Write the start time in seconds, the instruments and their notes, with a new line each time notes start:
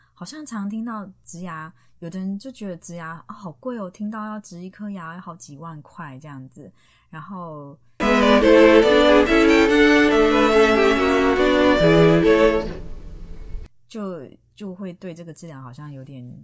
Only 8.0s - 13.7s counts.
8.00 cello G#3, viola B3, violin B4 E5
8.21 violin D5
8.40 cello A3, viola E4, violin A4 C5
8.81 cello B3, violin D5
8.89 viola D4
9.07 violin G#4
9.26 cello C#4, viola E4, violin A4 E5
9.48 violin G5
9.69 cello D4, viola D4, violin F#5
10.10 cello A3, violin E5
10.30 violin B4
10.51 viola C#4, violin A4
10.75 violin G4
10.96 cello A#3, violin F#4
11.36 cello B3, viola D4, violin D5
11.79 cello E3, viola E4, violin G#4
12.22 cello A3, violin A4 C#5